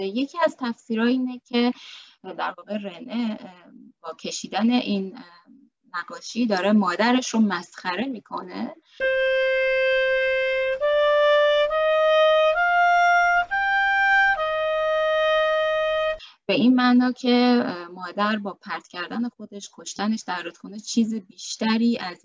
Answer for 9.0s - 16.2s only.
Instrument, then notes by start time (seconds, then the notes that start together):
clarinet
9.00 C5
10.80 D5
11.69 D#5
12.54 F5
13.50 G5
14.36 D#5